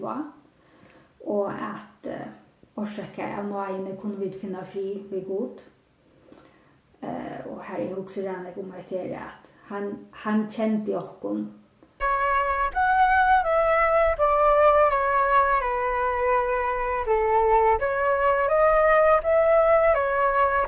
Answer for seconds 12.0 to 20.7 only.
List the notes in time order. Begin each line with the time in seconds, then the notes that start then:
12.00 C#5
12.73 F#5
13.43 E5
14.18 D5
14.90 C#5
15.60 B4
17.06 A4
17.79 C#5
18.48 D#5
19.23 E5
19.94 C#5